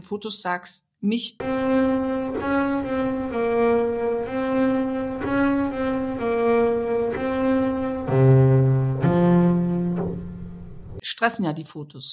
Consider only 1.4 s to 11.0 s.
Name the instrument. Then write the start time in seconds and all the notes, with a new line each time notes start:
double bass
1.40 C4
2.40 C#4
2.83 C4
3.31 A#3
4.26 C4
5.24 C#4
5.71 C4
6.18 A#3
7.15 C4
8.08 C3
9.03 F3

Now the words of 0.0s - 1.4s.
Fotos sagst, mich